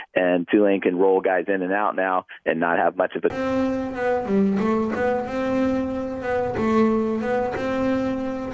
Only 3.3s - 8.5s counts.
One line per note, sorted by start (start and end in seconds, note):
3.30 3.95 C4
3.95 4.25 B3
4.25 4.58 G3
4.59 4.92 A3
4.95 5.26 B3
5.26 6.22 C4
6.22 6.55 B3
6.57 7.21 A3
7.21 7.54 B3
7.55 8.52 C4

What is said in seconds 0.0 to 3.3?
And Tulane can roll guys in and out now and not have much of a